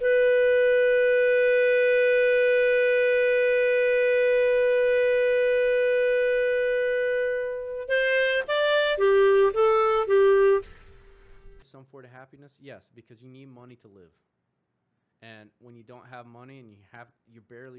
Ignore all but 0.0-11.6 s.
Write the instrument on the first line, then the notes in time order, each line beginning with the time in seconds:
clarinet
0.00 B4
7.88 C5
8.47 D5
8.98 G4
9.53 A4
10.07 G4